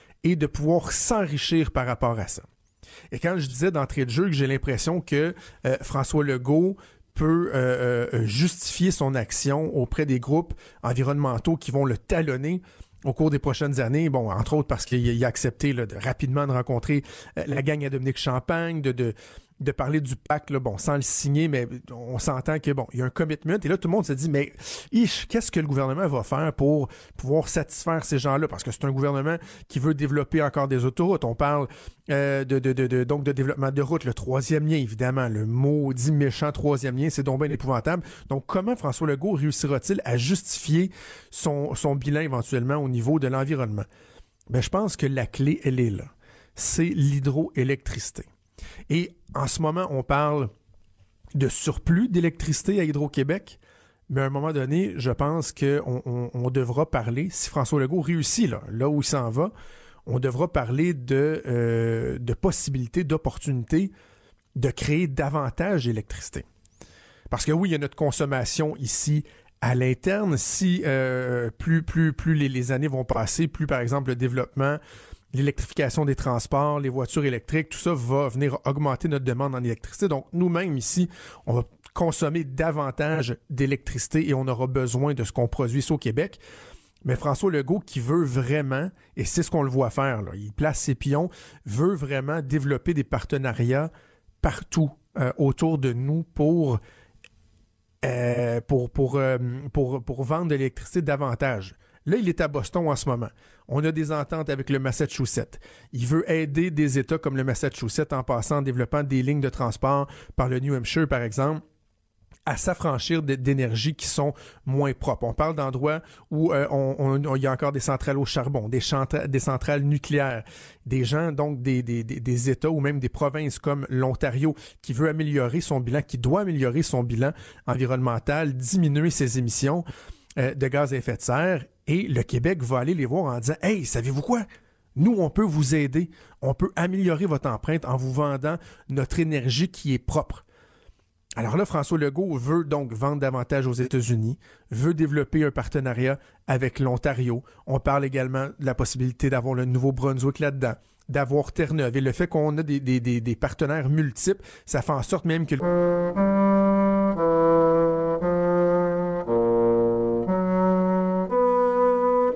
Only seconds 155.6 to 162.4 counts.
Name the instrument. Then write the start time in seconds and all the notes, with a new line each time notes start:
bassoon
155.60 F3
156.15 G3
157.15 E3
158.20 F3
159.25 A#2
160.26 F#3
161.28 B3